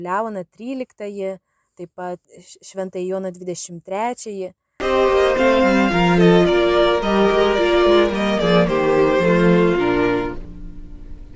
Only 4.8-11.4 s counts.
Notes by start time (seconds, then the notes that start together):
4.80 C4 G4 C5 D#5
5.07 A#3
5.36 A3 C4 F5
5.62 G3
5.90 F3 F4 A#4
6.16 A4 D#5
6.45 A#3 A#4 D5
7.01 G3 G4 D#5
7.31 G#3
7.54 A#3 F4 D5
7.85 G#3
8.10 G3 A#3 D#5
8.39 F3 G#4 D5
8.67 D#3 G4 C5
9.18 F3 A3
9.26 F4
9.76 A#2 D4 A#4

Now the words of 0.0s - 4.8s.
Leoną XIII, taip pat Šventąjį Joną XXIII